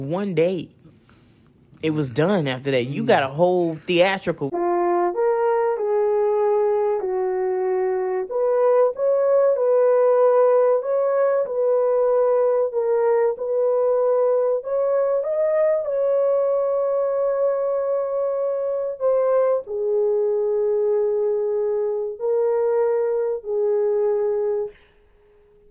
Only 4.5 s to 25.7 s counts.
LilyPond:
\new Staff \with { instrumentName = "horn" } { \time 4/4 \tempo 4 = 95 f'4 ais'4 gis'2 | fis'2 b'4 cis''4 | b'2 cis''4 b'4~ | b'4 ais'4 b'2 |
cis''4 dis''4 cis''2~ | cis''2. c''4 | gis'1 | ais'2 gis'2 | }